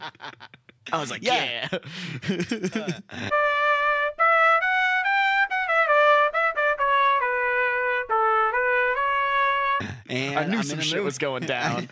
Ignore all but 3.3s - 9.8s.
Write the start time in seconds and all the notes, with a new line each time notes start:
3.30 D5
4.18 E5
4.60 F#5
5.04 G5
5.50 F#5
5.68 E5
5.87 D5
6.33 E5
6.55 D5
6.78 C#5
7.20 B4
8.09 A4
8.52 B4
8.95 C#5